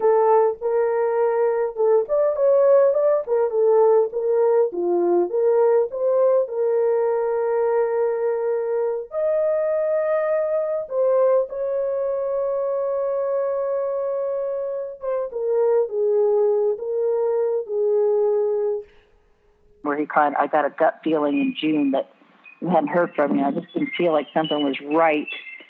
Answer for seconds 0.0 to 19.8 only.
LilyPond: \new Staff \with { instrumentName = "horn" } { \time 4/4 \tempo 4 = 102 a'4 ais'2 a'8 d''8 | cis''4 d''8 ais'8 a'4 ais'4 | f'4 ais'4 c''4 ais'4~ | ais'2.~ ais'8 dis''8~ |
dis''2~ dis''8 c''4 cis''8~ | cis''1~ | cis''4. c''8 ais'4 gis'4~ | gis'8 ais'4. gis'2 | }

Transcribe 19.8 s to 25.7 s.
where he kind of, I got a gut feeling in June that We hadn't heard from him. I just didn't feel like something was right.